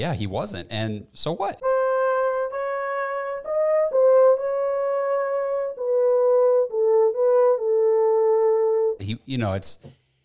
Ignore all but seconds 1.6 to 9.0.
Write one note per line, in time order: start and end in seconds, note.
1.61 2.51 C5
2.51 3.43 C#5
3.44 3.91 D#5
3.91 4.37 C5
4.37 5.75 C#5
5.77 6.69 B4
6.69 7.14 A4
7.14 7.58 B4
7.58 8.96 A4